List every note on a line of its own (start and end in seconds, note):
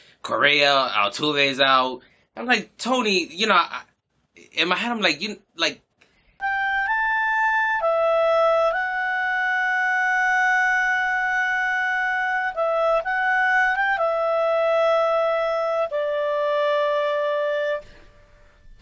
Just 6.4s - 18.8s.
6.40 6.87 G5
6.87 7.81 A5
7.81 8.72 E5
8.72 12.53 F#5
12.54 13.01 E5
13.04 13.75 F#5
13.75 13.97 G5
13.97 15.88 E5
15.90 17.81 D5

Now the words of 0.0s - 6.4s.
Correa, Altuve's out." I'm like, Tony, you know, I, in my head, I'm like, you like,